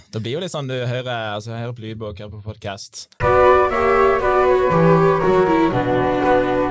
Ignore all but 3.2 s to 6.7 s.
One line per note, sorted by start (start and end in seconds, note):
3.20 3.69 B3
3.20 3.73 F#4
3.20 3.68 B4
3.20 3.69 D5
3.69 4.19 A#3
3.69 4.20 G4
3.69 4.20 C#5
3.69 4.19 E5
4.19 4.69 B3
4.19 4.70 F#4
4.19 5.20 B4
4.19 4.46 D5
4.47 5.73 C#5
4.69 5.20 E3
4.69 5.21 G4
5.20 5.71 F#3
5.20 5.46 F#4
5.20 5.70 A#4
5.46 5.72 E4
5.71 6.22 B2
5.71 6.71 D4
5.71 6.71 F#4
5.71 6.71 B4
6.25 6.71 B3